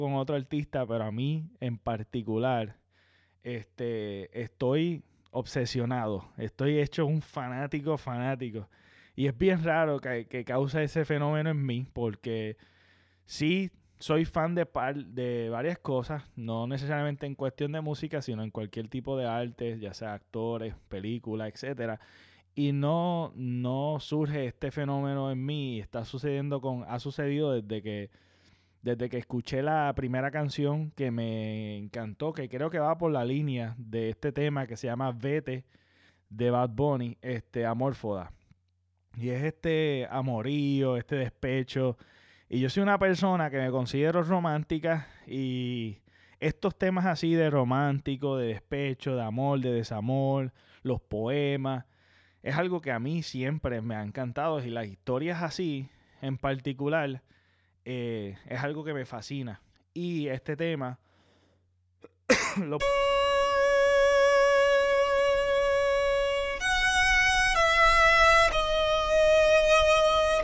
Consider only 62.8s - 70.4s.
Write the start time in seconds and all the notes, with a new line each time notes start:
62.80 C#5
66.60 F#5
67.54 E5
68.51 D#5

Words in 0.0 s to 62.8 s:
con otro artista, pero a mí en particular este, estoy obsesionado. Estoy hecho un fanático fanático. Y es bien raro que, que causa ese fenómeno en mí, porque sí soy fan de, de varias cosas, no necesariamente en cuestión de música, sino en cualquier tipo de arte, ya sea actores, películas, etcétera. Y no, no surge este fenómeno en mí, está sucediendo con, ha sucedido desde que, desde que escuché la primera canción que me encantó, que creo que va por la línea de este tema que se llama Vete de Bad Bunny, este Amorfoda. Y es este amorío, este despecho, y yo soy una persona que me considero romántica y estos temas así de romántico, de despecho, de amor, de desamor, los poemas, es algo que a mí siempre me ha encantado y las historias así en particular eh, es algo que me fascina. Y este tema lo